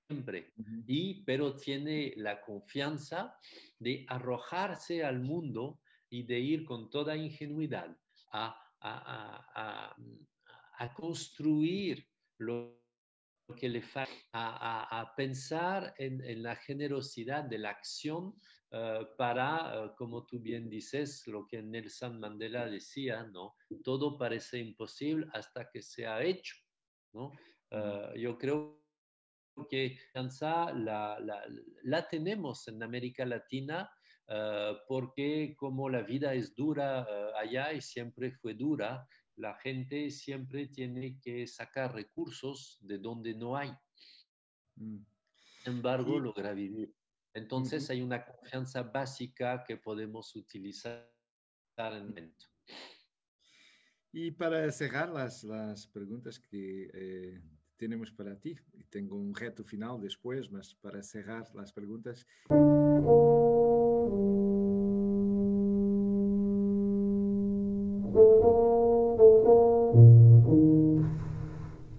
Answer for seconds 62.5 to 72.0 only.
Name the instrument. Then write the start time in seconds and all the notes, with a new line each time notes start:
tuba
62.50 D4
63.05 A#3
64.06 G3
68.15 A3
68.41 A#3
69.18 A3
69.45 A#3
69.92 A#2
70.47 D#3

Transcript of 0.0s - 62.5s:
siempre, y, pero tiene la confianza de arrojarse al mundo y de ir con toda ingenuidad a, a, a, a construir lo que le falta a, pensar en, la generosidad de la acción eh, para, eh, como tú bien dices, lo que Nelson Mandela decía, ¿no? Todo parece imposible hasta que se ha hecho, ¿no? Eh, yo creo que la, la, la, tenemos en América Latina porque como la vida es dura allá y siempre fue dura, la gente siempre tiene que sacar recursos de donde no hay. Mm. Sin embargo, logra vivir. Entonces hay una confianza básica que podemos utilizar en el momento. Y para cerrar las, las preguntas que eh, tenemos para ti, y tengo un reto final después, mas para cerrar las preguntas,